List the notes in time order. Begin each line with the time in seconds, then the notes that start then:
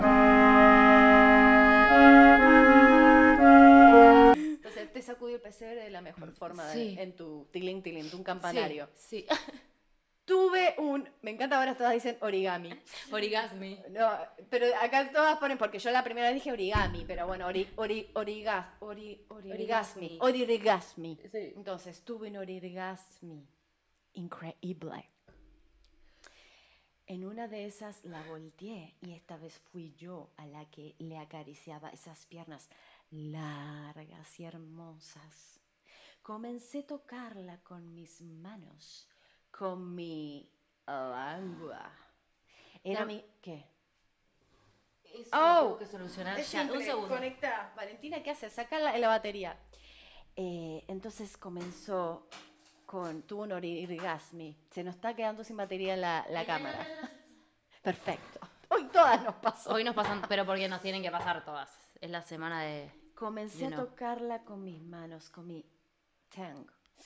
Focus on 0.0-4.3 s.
0.00 G#3 C4 G#4 D#5
1.87 C#4 F5
2.37 C4 D#4 G#5
2.64 C#4
2.88 D#4
3.36 C#4 F5
3.87 A#3 A#4
4.12 F#5